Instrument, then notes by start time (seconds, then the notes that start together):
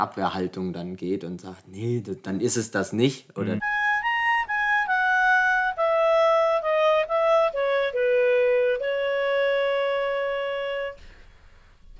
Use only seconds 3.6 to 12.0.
clarinet
3.60 G#5
4.02 A#5
4.47 G#5
4.87 F#5
5.76 E5
6.62 D#5
7.08 E5
7.52 C#5
7.93 B4
8.80 C#5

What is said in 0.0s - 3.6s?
Abwehrhaltung dann geht und sagt, nee, dann ist es das nicht oder mhm.